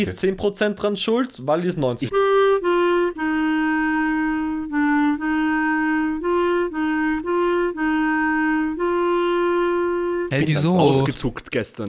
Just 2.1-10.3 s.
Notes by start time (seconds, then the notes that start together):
2.11 G4
2.60 F4
3.15 D#4
4.69 D4
5.17 D#4
6.20 F4
6.69 D#4
7.23 F4
7.73 D#4
8.75 F4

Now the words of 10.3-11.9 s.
Hey, wieso? Ausgezuckt gestern.